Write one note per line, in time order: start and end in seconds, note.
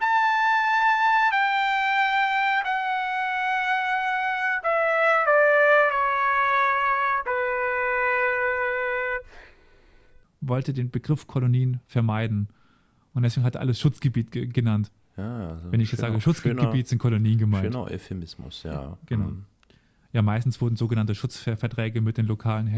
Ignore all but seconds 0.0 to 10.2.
0.00 1.31 A5
1.31 2.63 G5
2.64 4.62 F#5
4.63 5.26 E5
5.26 5.90 D5
5.90 7.22 C#5
7.26 9.23 B4